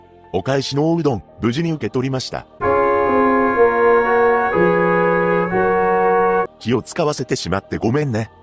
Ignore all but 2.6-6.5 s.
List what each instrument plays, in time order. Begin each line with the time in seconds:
2.60 tuba C#4, trombone F4, horn G#4, trumpet C#5
3.07 tuba C4
3.55 tuba A#3, horn A#4
4.04 trombone F#4
4.51 tuba F3, trombone G#4, horn B4
5.50 tuba F#3, trombone F#4, horn A#4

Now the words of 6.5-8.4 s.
気を使わせてしまってごめんね。